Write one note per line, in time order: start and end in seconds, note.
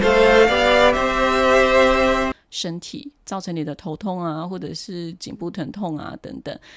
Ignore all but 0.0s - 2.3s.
0.00 0.49 A3
0.00 0.47 A4
0.00 0.47 C5
0.00 0.92 F5
0.47 0.95 B3
0.47 2.32 G4
0.47 0.94 D5
0.92 2.32 C4
0.92 2.32 C5
0.92 2.32 E5